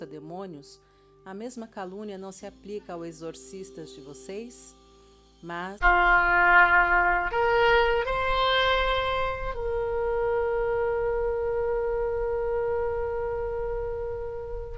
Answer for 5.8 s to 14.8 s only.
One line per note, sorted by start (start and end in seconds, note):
5.81 7.31 F4
7.31 8.05 A#4
8.05 9.54 C5
9.54 14.78 A#4